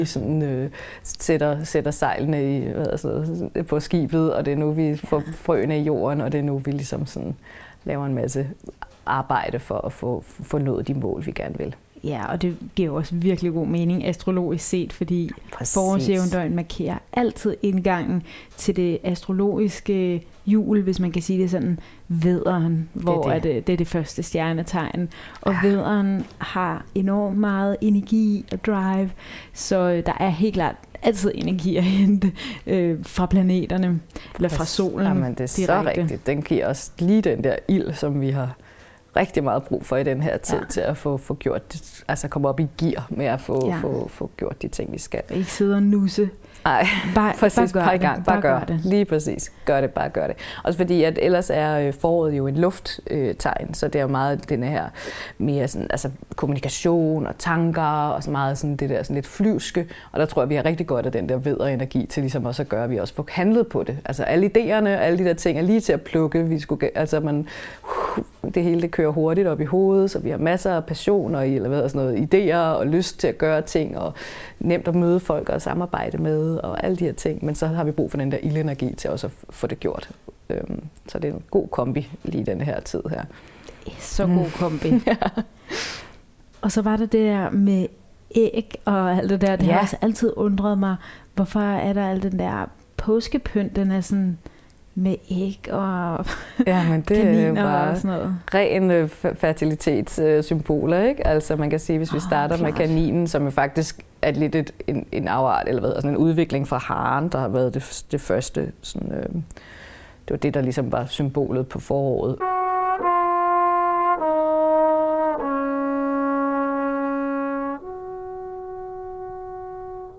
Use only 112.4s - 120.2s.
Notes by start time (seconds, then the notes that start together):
112.40 F#4
113.01 F4
114.18 D#4
115.41 C#4
117.80 F#4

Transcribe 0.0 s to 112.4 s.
vi sådan, øh, sætter, sætter sejlene i, hvad altså, på skibet, og det er nu, vi får frøene i jorden, og det er nu, vi ligesom sådan, laver en masse arbejde for at få, få nået de mål, vi gerne vil. Ja, og det giver også virkelig god mening astrologisk set, fordi forårsjævndøgn markerer altid indgangen til det astrologiske jul, hvis man kan sige det sådan, vederen, hvor det er det, det er det første stjernetegn. Og ja. vederen har enormt meget energi og drive, så der er helt klart altid energi at hente øh, fra planeterne, eller fra solen Jamen, det er direkte. så rigtigt. Den giver os lige den der ild, som vi har rigtig meget brug for i den her tid, ja. til at få, få gjort altså komme op i gear med at få, ja. få, få gjort de ting, vi skal. Ikke sidde og nusse. Nej, bare, præcis, bare, bare i gang, bare, bare gør, det. Lige præcis, gør det, bare gør det. Også fordi, at ellers er øh, foråret jo en lufttegn, så det er jo meget den her mere sådan, altså kommunikation og tanker, og så meget sådan det der sådan lidt flyvske, og der tror jeg, vi har rigtig godt af den der vedre energi til ligesom også at gøre, at vi også får handlet på det. Altså alle idéerne, alle de der ting er lige til at plukke, vi skulle, altså man, det hele det kører hurtigt op i hovedet, så vi har masser af passioner i, eller hvad sådan noget, idéer og lyst til at gøre ting, og nemt at møde folk og samarbejde med, og alle de her ting. Men så har vi brug for den der ildenergi til også at få det gjort. Øhm, så det er en god kombi lige den her tid her. Så god kombi. ja. Og så var der det der med æg og alt det der. Det ja. har også altid undret mig, hvorfor er der al den der påskepynt, den er sådan med æg og ja, men det er bare og sådan noget. ren øh, fertilitetssymboler, ikke? Altså man kan sige, hvis vi starter oh, med kaninen, som er faktisk er lidt et, en, en afart, eller hvad, altså en udvikling fra haren, der har været det, det første sådan, øh, det var det, der ligesom var symbolet på foråret.